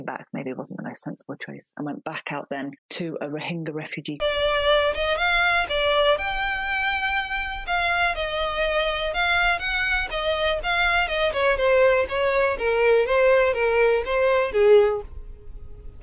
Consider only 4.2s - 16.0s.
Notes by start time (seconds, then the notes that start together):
4.20 D5
4.94 D#5
5.17 F5
5.69 D5
6.18 G5
7.66 F5
8.15 D#5
9.13 F5
9.59 F#5
10.10 D#5
10.63 F5
11.07 D#5
11.32 C#5
11.57 C5
12.08 C#5
12.58 A#4
13.06 C5
13.53 A#4
14.05 C5
14.52 G#4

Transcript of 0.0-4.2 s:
back, maybe wasn't the most sensible choice. I went back out then to a Rohingya refugee